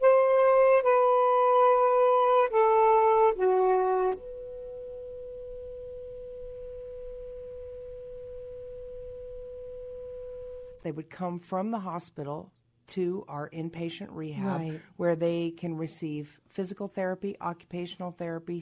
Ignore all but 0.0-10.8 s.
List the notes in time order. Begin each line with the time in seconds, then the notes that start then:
0.00 C5
0.83 B4
2.50 A4
3.35 F#4
4.14 B4